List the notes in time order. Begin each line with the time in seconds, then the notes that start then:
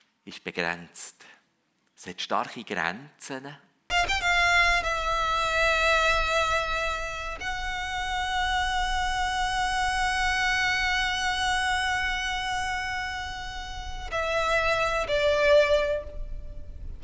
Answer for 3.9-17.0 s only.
3.90 F5
4.08 G5
4.20 F5
4.83 E5
7.40 F#5
14.11 E5
15.08 D5